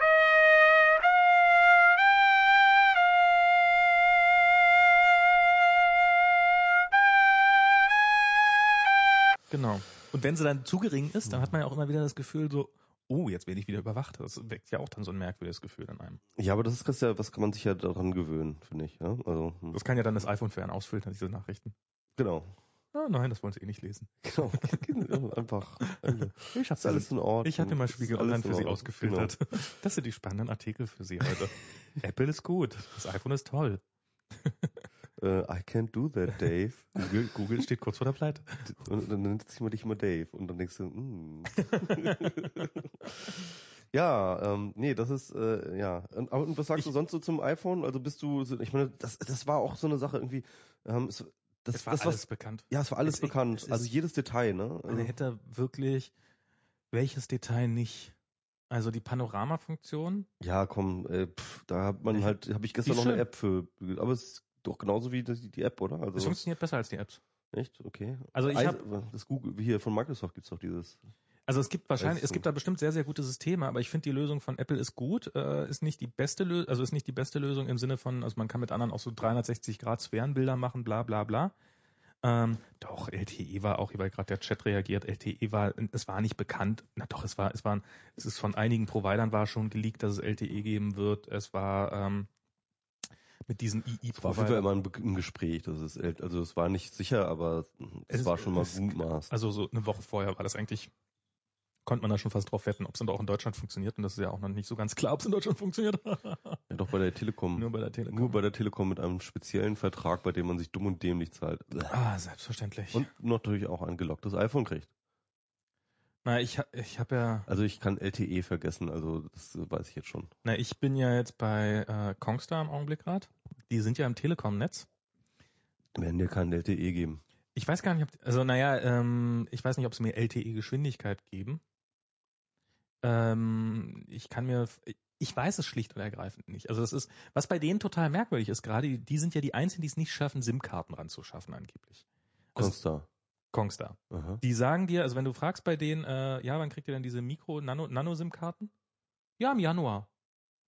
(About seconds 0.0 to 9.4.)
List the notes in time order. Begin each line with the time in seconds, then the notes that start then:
0.00 D#5
1.02 F5
1.97 G5
2.95 F5
6.91 G5
7.88 G#5
8.85 G5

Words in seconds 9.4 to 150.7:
Genau. Und wenn sie dann zu gering ist, dann hat man ja auch immer wieder das Gefühl so, oh, jetzt werde ich wieder überwacht. Das weckt ja auch dann so ein merkwürdiges Gefühl in einem. Ja, aber das ist das ja, was kann man sich ja daran gewöhnen, finde ich. Ja? Also hm. Das kann ja dann das iPhone für einen ausfiltern, diese Nachrichten. genau. Ah, nein, das wollen sie eh nicht lesen. Genau. einfach. Also, Ich ist alles in Ordnung. ich hatte mal Spiegel Online in für sie ausgefiltert. Das sind die spannenden Artikel für sie heute. Apple ist gut. Das iPhone ist toll. Genau. Äh, I can't do that, Dave. Google, Google steht kurz vor der Pleite. Und dann nennt sich mal dich mal Dave und dann denkst du, hm. ja, ähm, nee, das ist äh, ja. Und, aber- und was sagst du sonst so zum iPhone? Also bist du, ich meine, das, das war auch so eine Sache irgendwie. Ähm, es, das, Es war das, alles was, bekannt. ja, es war alles Es- bekannt. es also jedes Detail, ne? Man Also, hätte wirklich, welches Detail nicht? Also die Panoramafunktion, ja, komm, äh, pff, da hat man halt, habe ich gestern noch eine. App für, aber es ist doch genauso wie die, die App, oder? das Also funktioniert besser als die Apps. echt, okay. Also ich Eis- hab- das Google hier von Microsoft gibt's doch dieses. Also es gibt wahrscheinlich, es gibt da bestimmt sehr, sehr gute Systeme, aber ich finde die Lösung von Apple ist gut, äh, ist nicht die beste Lösung, also ist nicht die beste Lösung im Sinne von, also man kann mit anderen auch so 360 Grad Sphärenbilder machen, bla bla bla. Ähm, doch, LTE war auch, weil gerade der Chat reagiert, LTE war, es war nicht bekannt, na doch, es war, es waren, es ist von einigen Providern war schon geleakt, dass es LTE geben wird. Es war ähm, mit diesen Es war auf jeden Fall immer ein, Gespräch. Das ist, also es war nicht sicher, aber es, Es- war schon mal es- mutmaßt. Also so eine Woche vorher war das eigentlich, konnte man da schon fast drauf wetten, ob es dann auch in Deutschland funktioniert. Und das ist ja auch noch nicht so ganz klar, ob es in Deutschland funktioniert. Ja, doch bei der Telekom. Nur bei der Telekom. Nur bei der Telekom mit einem speziellen Vertrag, bei dem man sich dumm und dämlich zahlt. ah, selbstverständlich. Und natürlich auch ein gelocktes iPhone kriegt. Na, ich, ich habe ja, Also ich kann LTE vergessen, also das weiß ich jetzt schon. na, ich bin ja jetzt bei äh, Kongstar im Augenblick grad. Die sind ja im Telekom-Netz. Werden dir kein LTE geben. Ich weiß gar nicht, ob, also naja, ähm, ich weiß nicht, ob sie mir LTE-Geschwindigkeit geben. Ähm, ich kann mir, ich weiß es schlicht und ergreifend nicht. Also das ist, was bei denen total merkwürdig ist, gerade die, sind ja die einzigen, die es nicht schaffen, SIM-Karten ranzuschaffen angeblich. Also- Kongstar. Kongstar. Aha. Die sagen dir, also wenn du fragst bei denen, äh, ja, wann kriegt ihr denn diese Mikro, Nano, Nano-SIM-Karten? Ja, im Januar.